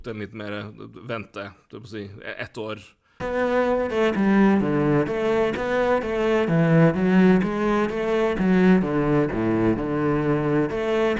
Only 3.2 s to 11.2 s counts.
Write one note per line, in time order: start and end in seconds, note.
3.20 3.90 B3
3.90 4.13 A3
4.15 4.61 G3
4.61 5.06 D3
5.06 5.53 A3
5.56 6.01 B3
6.01 6.48 A3
6.48 6.94 E3
6.94 7.41 F#3
7.43 7.89 G#3
7.89 8.36 A3
8.38 8.81 F#3
8.81 9.28 D3
9.32 9.76 A2
9.76 10.69 D3
10.69 11.16 A3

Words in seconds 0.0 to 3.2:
den litt mer vente, du må si ett år